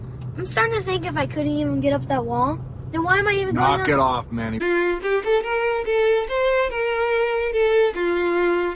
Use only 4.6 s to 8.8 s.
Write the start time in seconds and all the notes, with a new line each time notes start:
4.60 F4
5.02 G4
5.24 A4
5.43 A#4
5.85 A4
6.28 C5
6.70 A#4
7.52 A4
7.94 F4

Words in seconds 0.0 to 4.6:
I'm starting to think if I couldn't even get up that wall, then why am I even going Knock it off, Manny.